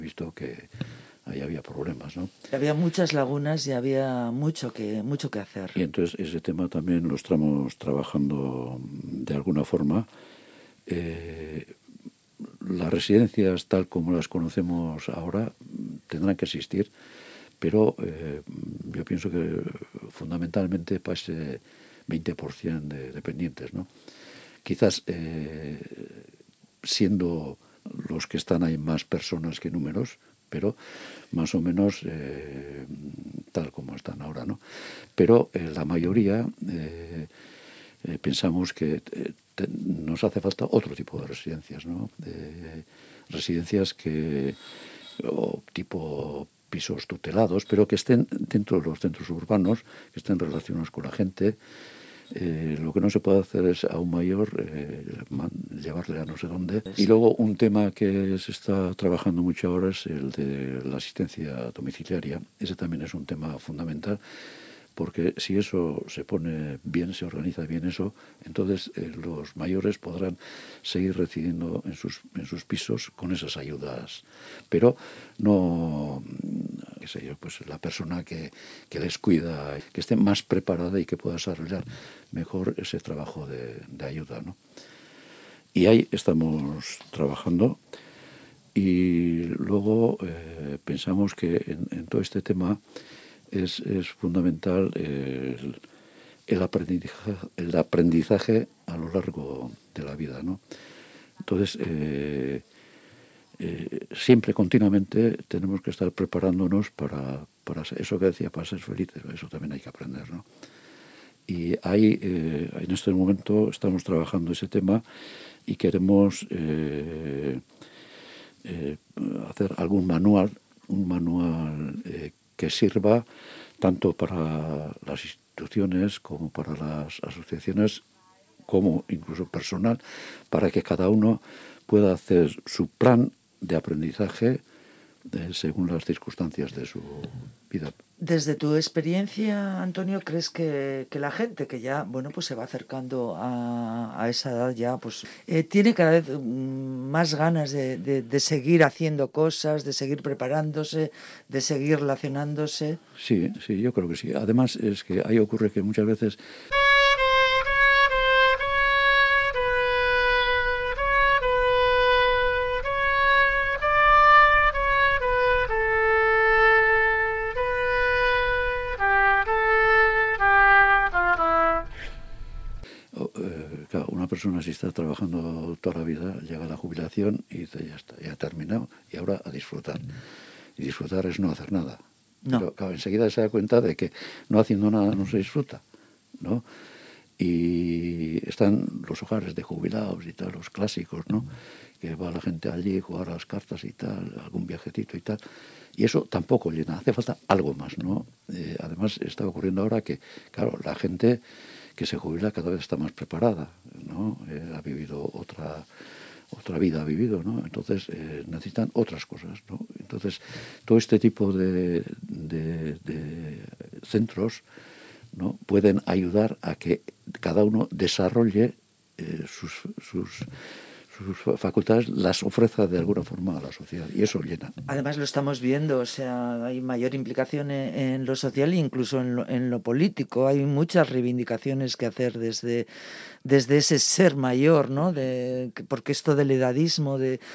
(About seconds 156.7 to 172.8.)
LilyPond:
\new Staff \with { instrumentName = "oboe" } { \time 4/4 \tempo 4 = 127 cis''4 c''4 cis''4 c''4 | cis''2 b'2~ | b'4 cis''4 b'2~ | b'4 cis''2 d''4~ |
d''4 cis''4 b'4 a'4~ | a'2. b'4~ | b'2 g'4 a'4~ | a'4 g'4. f'8 e'4 | }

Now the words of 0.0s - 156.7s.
ha visto que ahí había problemas, ¿no? Había muchas lagunas y había mucho que, mucho que hacer. Y entonces ese tema también lo estamos trabajando de alguna forma. Eh, las residencias tal como las conocemos ahora tendrán que existir, pero eh, yo pienso que fundamentalmente para ese 20% de dependientes, ¿no? Quizás eh, siendo los que están ahí más personas que números, pero más o menos eh, tal como están ahora, ¿no? Pero eh, la mayoría pensamos que nos hace falta otro tipo de residencias, ¿no? residencias que o tipo pisos tutelados, pero que estén dentro de los centros urbanos, que estén relacionados con la gente, eh, lo que no se puede hacer es a un mayor eh, llevarle a no sé dónde. Y luego un tema que se está trabajando mucho ahora es el de la asistencia domiciliaria. Ese también es un tema fundamental porque si eso se pone bien, se organiza bien eso, entonces eh, los mayores podrán seguir residiendo en sus, en sus pisos con esas ayudas. Pero no, qué sé yo, pues la persona que, que les cuida, que esté más preparada y que pueda desarrollar mejor ese trabajo de, de ayuda. ¿no? Y ahí estamos trabajando. Y luego eh, pensamos que en, en todo este tema es, es fundamental el, el, aprendizaje, el aprendizaje a lo largo de la vida. ¿no? Entonces, eh, eh, siempre, continuamente, tenemos que estar preparándonos para, para eso que decía, para ser felices. Eso también hay que aprender. ¿no? Y ahí, eh, en este momento, estamos trabajando ese tema y queremos eh, eh, hacer algún manual, un manual eh, que sirva tanto para las instituciones como para las asociaciones, como incluso personal, para que cada uno pueda hacer su plan de aprendizaje eh, según las circunstancias de su vida. Desde tu experiencia, Antonio, ¿crees que, que, la gente que ya, bueno, pues se va acercando a, a esa edad ya, pues eh, tiene cada vez mm, más ganas de, de, de, seguir haciendo cosas, de seguir preparándose, de seguir relacionándose? Sí, sí, yo creo que sí. Además es que ahí ocurre que muchas veces